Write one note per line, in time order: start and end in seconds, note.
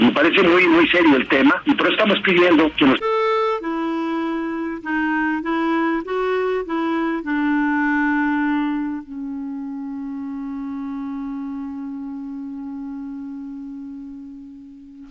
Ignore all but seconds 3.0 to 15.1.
3.00 3.60 A4
3.60 4.82 E4
4.83 5.42 D#4
5.42 6.02 E4
6.04 6.65 F#4
6.65 7.23 E4
7.23 9.02 D4
9.02 15.09 C#4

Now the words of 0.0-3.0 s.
Me parece muy, muy serio el tema y por eso estamos pidiendo que en los